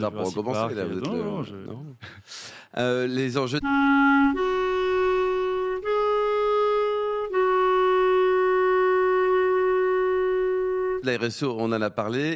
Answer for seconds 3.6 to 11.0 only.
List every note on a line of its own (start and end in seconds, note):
3.62 4.33 C#4
4.33 5.82 F#4
5.82 7.30 G#4
7.30 11.00 F#4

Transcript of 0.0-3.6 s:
tard pour recommencer. Park, Là, et- vous êtes non, le- non, je- Euh, les enjeux